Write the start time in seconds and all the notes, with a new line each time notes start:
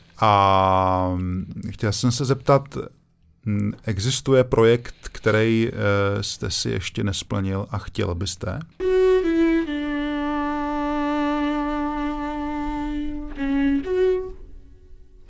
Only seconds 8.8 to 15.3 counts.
8.80 F#4
9.23 E4
9.66 D4
13.37 C#4
13.84 F#4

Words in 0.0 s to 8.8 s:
A hm, chtěl jsem se zeptat, existuje projekt, který jste si ještě nesplnil a chtěl byste?